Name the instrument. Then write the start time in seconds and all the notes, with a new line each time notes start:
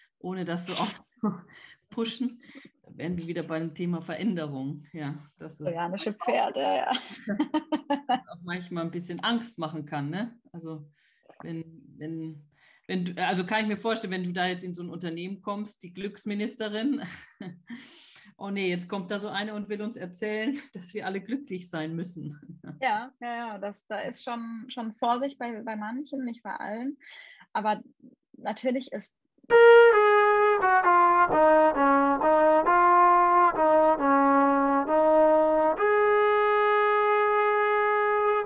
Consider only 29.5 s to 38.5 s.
trombone
29.50 A#4
29.93 G#4
30.61 F#4
30.84 F4
31.31 D#4
31.74 C#4
32.22 D#4
32.65 F4
33.55 D#4
33.98 C#4
34.87 D#4
35.77 G#4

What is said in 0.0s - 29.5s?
ohne das so oft zu pushen. Da wären wir wieder beim Thema Veränderung. Ja, das ist Trojanische Pferde, ja. auch manchmal ein bisschen Angst machen kann. Ne? Also wenn, wenn, wenn du, also kann ich mir vorstellen, wenn du da jetzt in so ein Unternehmen kommst, die Glücksministerin, oh nee, jetzt kommt da so eine und will uns erzählen, dass wir alle glücklich sein müssen. Ja, ja, ja, das, da ist schon, schon Vorsicht bei, bei manchen, nicht bei allen. Aber natürlich ist